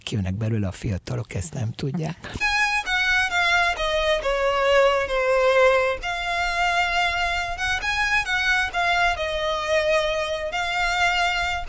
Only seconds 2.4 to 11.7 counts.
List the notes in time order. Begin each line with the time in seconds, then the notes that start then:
2.40 G#5
2.86 F#5
3.30 F5
3.76 D#5
4.22 C#5
5.07 C5
6.02 F5
7.57 F#5
7.82 G#5
8.25 F#5
8.73 F5
9.16 D#5
10.51 F5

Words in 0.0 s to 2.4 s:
kijönnek belőle a fiatalok, ezt nem tudják.